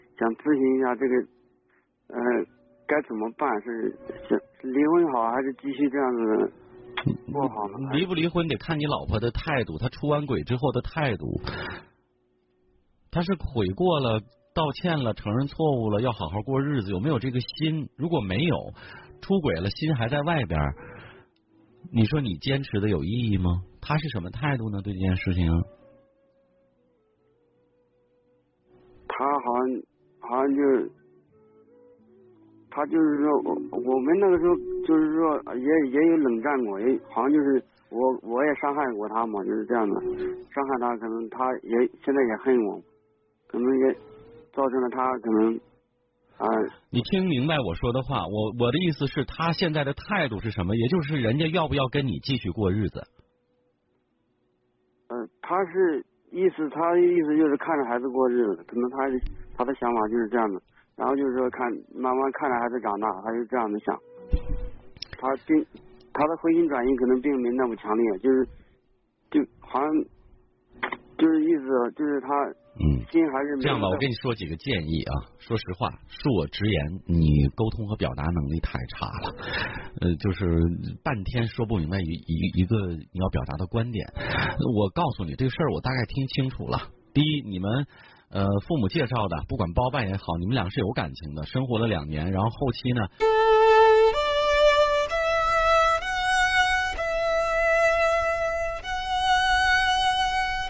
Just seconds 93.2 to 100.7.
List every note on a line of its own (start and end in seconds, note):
93.20 94.13 A4
94.13 95.07 D5
95.10 96.00 E5
96.00 96.94 F#5
96.97 98.82 E5
98.82 100.69 F#5